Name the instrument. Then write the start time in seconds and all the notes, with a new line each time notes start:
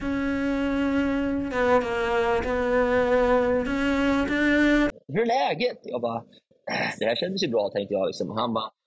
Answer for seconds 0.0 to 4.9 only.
cello
0.01 C#4
1.51 B3
1.82 A#3
2.43 B3
3.65 C#4
4.28 D4